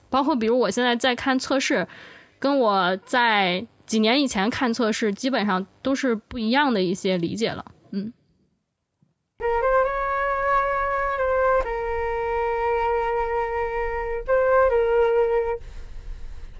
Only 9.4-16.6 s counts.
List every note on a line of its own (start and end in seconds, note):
9.40 9.62 A#4
9.62 9.84 C5
9.84 11.17 C#5
11.17 11.62 C5
11.64 14.23 A#4
14.27 14.69 C5
14.69 15.59 A#4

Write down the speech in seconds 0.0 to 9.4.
包括比如我现在在看测试，跟我在几年以前看测试，基本上都是不一样的一些理解了。嗯。